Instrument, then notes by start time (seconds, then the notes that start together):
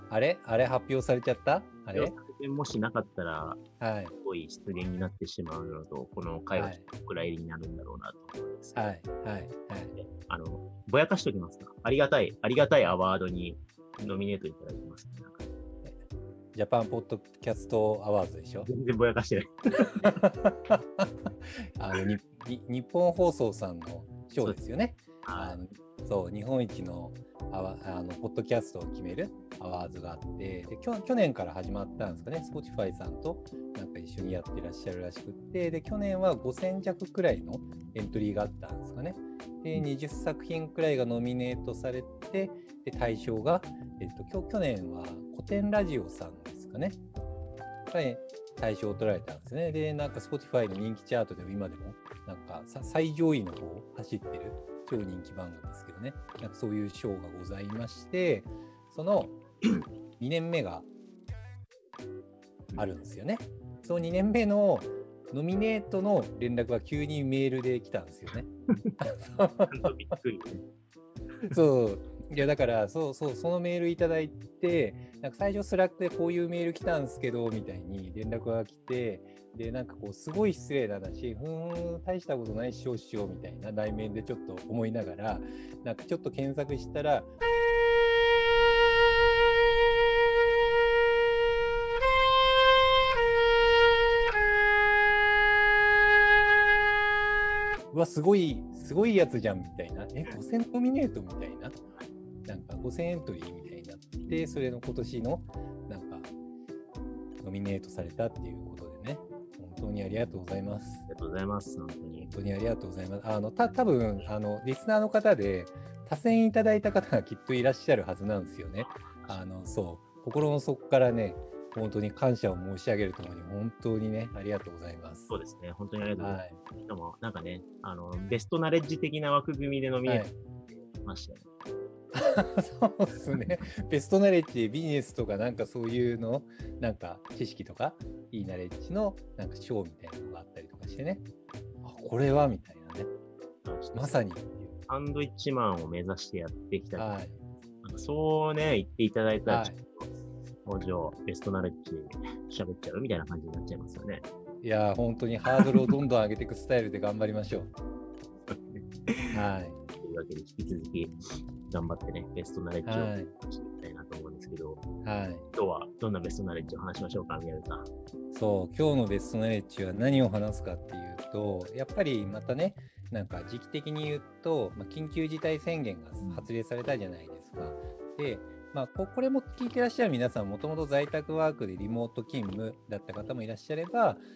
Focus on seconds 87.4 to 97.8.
oboe
87.41 A#4
92.00 C5
93.15 A#4
94.32 G#4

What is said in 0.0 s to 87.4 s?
あれ？あれ発表されちゃった？あれ？もしなかったら、はい。すごい失言になってしまうのと、この会話はい、お蔵入りになるんだろうなと思うんですはい。はい。はい。あの、ぼやかしておきますか？ありがたい、ありがたいアワードにノミネートいただきます、なんかジャパンポッドキャストアワードでしょ？全然ぼやかしてない。あのにに日本放送さんの賞ですよね。はあのそう、日本一のアワあのポッドキャストを決める アワーズがあってで去、去年から始まったんですかね、Spotify さんと なんか一緒にやってらっしゃるらしくって、で去年は5000弱くらいの エントリーがあったんですかね。で、20作品くらいがノミネートされて、で対象が、えっと、去年は古典ラジオさんですかね。が対象を取られたんですね。で、なんか Spotify の人気チャートでも今でも、なんかさ最上位の方を走ってる超人気番組ですけどね、なんかそういう賞がございまして、その 2年目が あるんですよね。その2年目の ノミネートの連絡が急にメールで来たんですよね。ちゃんとびっくりね。そう。いや、だから、そうそう、そのメールいただいて、なんか最初 Slack でこういうメール来たんですけど、みたいに連絡が来て、で、なんかこう、すごい失礼な話、ふーん、大したことないしょっしょ、みたいな内面でちょっと思いながら、なんかちょっと検索したら、